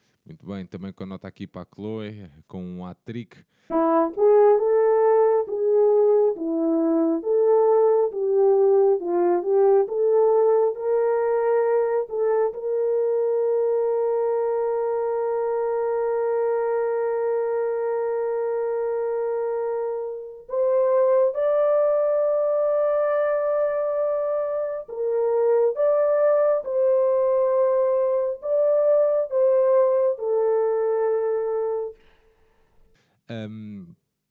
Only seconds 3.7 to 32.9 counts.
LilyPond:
\new Staff \with { instrumentName = "horn" } { \time 4/4 \tempo 4 = 68 e'8 gis'8 a'4 gis'4 e'4 | a'4 g'4 f'8 g'8 a'4 | ais'4. a'8 ais'2~ | ais'1~ |
ais'2. c''4 | d''1 | ais'4 d''4 c''2 | d''4 c''4 a'2 | }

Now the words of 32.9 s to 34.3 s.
Um,